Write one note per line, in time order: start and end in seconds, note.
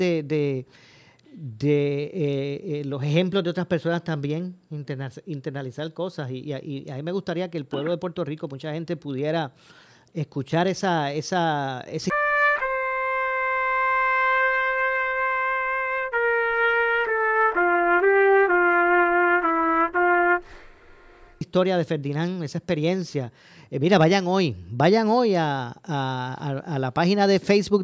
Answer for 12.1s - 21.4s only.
12.10 12.57 D5
12.60 16.12 C5
16.12 17.06 A#4
17.07 17.54 A4
17.55 18.02 F4
18.02 18.48 G4
18.48 19.42 F4
19.42 19.90 E4
19.94 20.41 F4